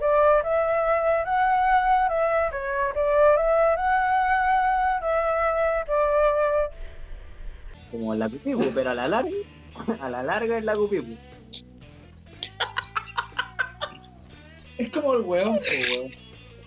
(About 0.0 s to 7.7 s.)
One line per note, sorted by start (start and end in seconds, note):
0.00 0.42 D5
0.43 1.24 E5
1.24 2.08 F#5
2.08 2.50 E5
2.51 2.93 C#5
2.95 3.36 D5
3.36 3.76 E5
3.76 5.01 F#5
5.01 5.85 E5
5.87 6.71 D5